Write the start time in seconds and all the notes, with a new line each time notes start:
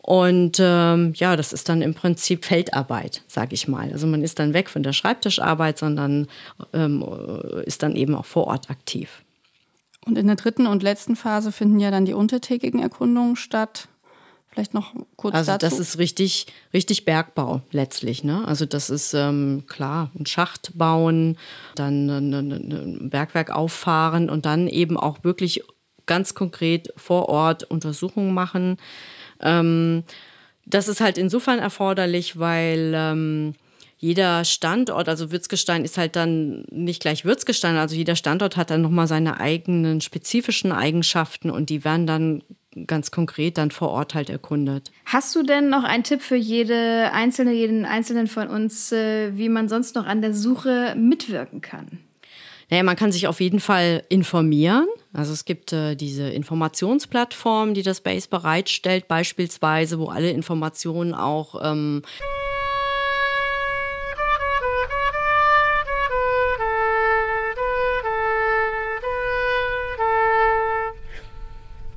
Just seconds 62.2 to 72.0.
62.20 C#5
64.16 D5
64.38 C#5
64.61 B4
64.89 C#5
65.12 D5
65.85 C#5
66.09 B4
66.58 A4
67.56 B4
68.03 A4
69.02 B4
69.98 A4